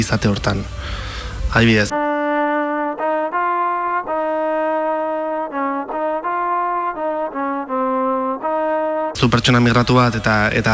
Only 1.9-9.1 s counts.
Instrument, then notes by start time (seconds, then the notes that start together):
trombone
1.90 D4
2.98 D#4
3.31 F4
4.07 D#4
5.50 C#4
5.92 D#4
6.23 F4
6.95 D#4
7.32 C#4
7.67 C4
8.42 D#4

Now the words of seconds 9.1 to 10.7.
zu pertsona migratu bat eta eta